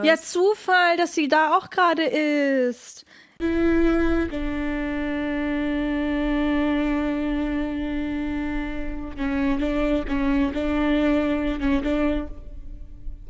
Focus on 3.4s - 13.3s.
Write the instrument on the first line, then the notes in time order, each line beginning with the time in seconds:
viola
3.40 E4
4.30 D4
9.16 C#4
9.59 D4
10.08 C#4
10.53 D4
11.60 C#4
11.82 D4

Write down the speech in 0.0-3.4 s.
Ja, Zufall, dass sie da auch gerade ist.